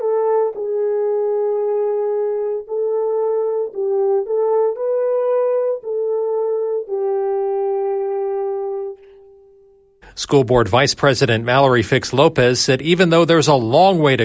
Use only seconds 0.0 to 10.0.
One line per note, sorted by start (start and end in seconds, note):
0.00 0.53 A4
0.55 2.65 G#4
2.67 3.72 A4
3.73 4.25 G4
4.25 4.76 A4
4.76 5.81 B4
5.83 6.87 A4
6.87 8.98 G4